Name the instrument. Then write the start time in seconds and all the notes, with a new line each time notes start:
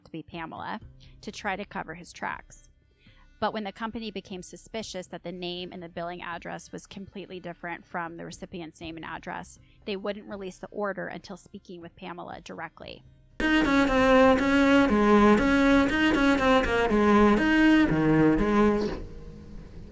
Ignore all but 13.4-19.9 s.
cello
13.40 D#4
13.65 C#4
13.87 C4
14.39 C#4
14.89 G#3
15.38 C#4
15.89 D#4
16.14 C#4
16.38 C4
16.64 A#3
16.89 G#3
17.37 D#4
17.90 D#3
18.37 G#3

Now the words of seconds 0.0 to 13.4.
to be Pamela, to try to cover his tracks. But when the company became suspicious that the name and the billing address was completely different from the recipient's name and address, they wouldn't release the order until speaking with Pamela directly.